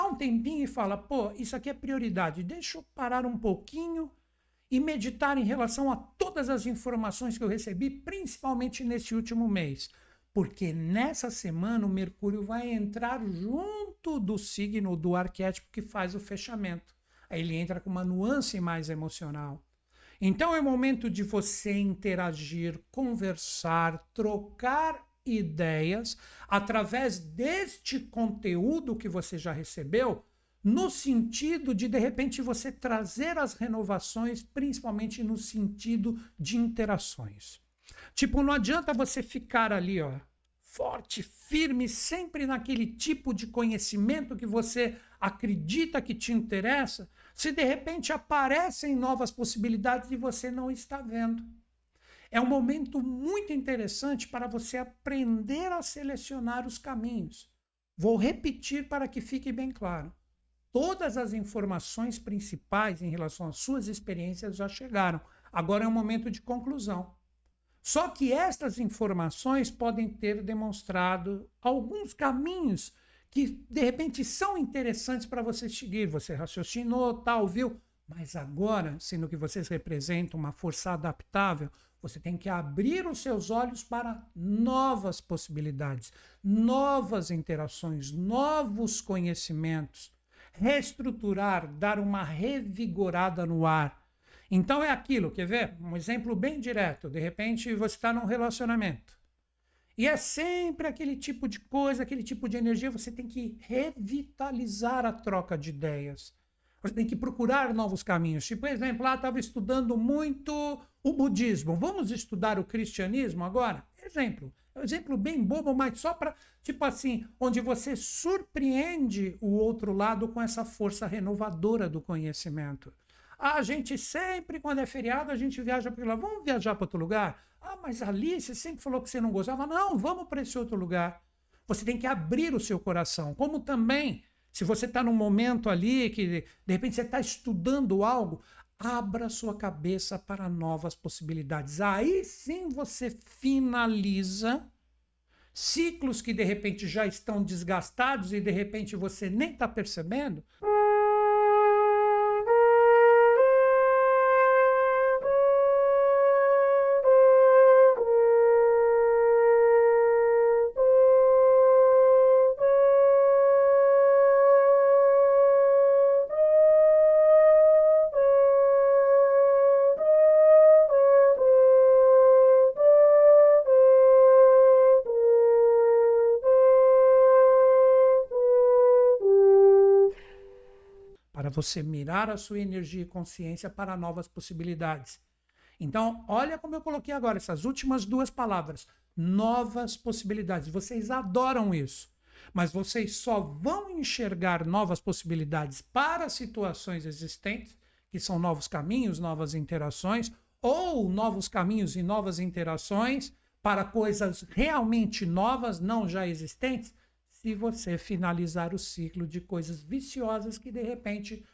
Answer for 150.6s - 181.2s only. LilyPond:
\new Staff \with { instrumentName = "horn" } { \time 4/4 \tempo 4 = 65 gis'2 ais'4 c''4~ | c''4 cis''2 c''4 | ais'2. c''4~ | c''4 cis''2.~ |
cis''4 dis''2 cis''4~ | cis''4 dis''4 cis''8 c''4. | d''4 c''4. ais'4. | c''2 b'4 g'4 | }